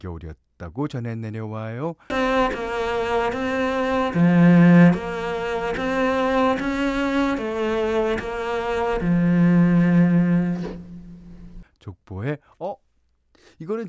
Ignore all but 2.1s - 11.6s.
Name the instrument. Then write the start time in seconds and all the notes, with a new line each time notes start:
cello
2.10 C4
2.53 A#3
3.32 C4
4.13 F3
4.93 A#3
5.77 C4
6.59 C#4
7.37 A3
8.19 A#3
9.01 F3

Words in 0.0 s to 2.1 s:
겨울이었다고 전해 내려와요.